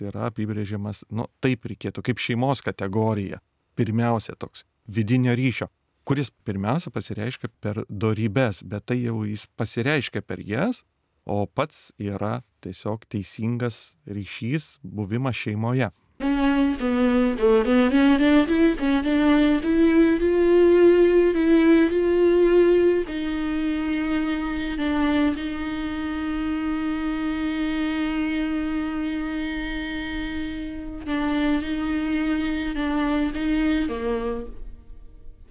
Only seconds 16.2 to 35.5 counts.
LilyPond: \new Staff \with { instrumentName = "viola" } { \time 4/4 \tempo 4 = 105 cis'4 b4 a8 b8 cis'8 d'8 | e'8 cis'8 d'4 e'4 f'4~ | f'4 e'4 f'2 | dis'2. d'4 |
dis'1~ | dis'1~ | dis'2 d'4 dis'4~ | dis'4 d'4 dis'4 ais4 | }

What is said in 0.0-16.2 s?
yra apibrėžiamas, nu taip reikėtų, kaip šeimos kategorija. Pirmiausia toks vidinio ryšio kuris pirmiausia pasireiškia per dorybės, bet tai jau jis pasireiškia per jas, o pats yra tiesiog teisingas ryšys, buvimas šeimoje.